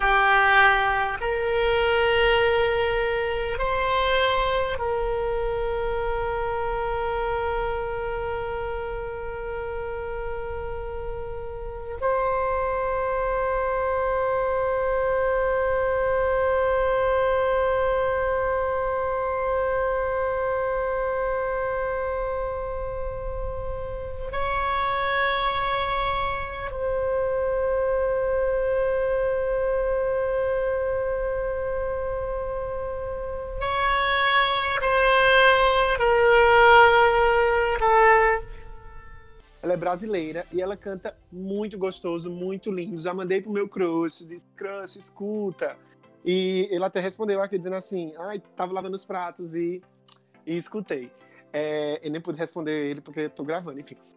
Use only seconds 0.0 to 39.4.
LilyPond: \new Staff \with { instrumentName = "oboe" } { \time 4/4 \tempo 4 = 50 g'4 ais'2 c''4 | ais'1~ | ais'2 c''2~ | c''1~ |
c''1~ | c''16 cis''2 c''4.~ c''16~ | c''1 | cis''4 c''4 ais'4. a'8 | }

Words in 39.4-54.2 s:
Ela é brasileira e ela canta muito gostoso, muito lindo. Já mandei pro meu crush, disse, crush, escuta. E ele até respondeu aqui dizendo assim, ai, tava lavando os pratos e, e escutei. É, eu nem pude responder ele porque eu tô gravando, enfim.